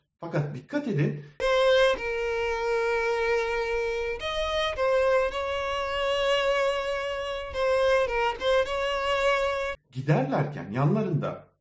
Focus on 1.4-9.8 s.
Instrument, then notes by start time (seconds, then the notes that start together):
violin
1.40 C5
1.97 A#4
4.20 D#5
4.76 C5
5.31 C#5
7.53 C5
8.07 A#4
8.40 C5
8.65 C#5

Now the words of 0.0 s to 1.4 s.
Fakat dikkat edin